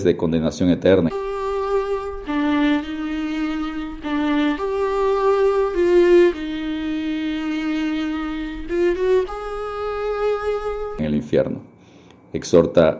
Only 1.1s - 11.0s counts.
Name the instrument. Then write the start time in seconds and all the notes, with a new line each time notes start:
viola
1.10 G4
2.27 D4
2.82 D#4
4.03 D4
4.57 G4
5.74 F4
6.33 D#4
8.69 F4
8.95 F#4
9.27 G#4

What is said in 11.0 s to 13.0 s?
en el infierno. Exhorta